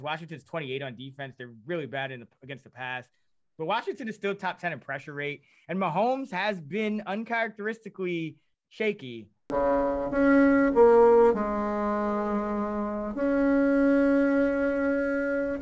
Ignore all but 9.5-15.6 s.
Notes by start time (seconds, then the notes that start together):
9.50 C#3
10.10 C#4
10.74 A#3
11.33 G#3
13.14 C#4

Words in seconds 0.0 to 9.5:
Washington's 28 on defense. They're really bad in the, against the pass. But Washington is still top 10 in pressure rate. And Mahomes has been uncharacteristically shaky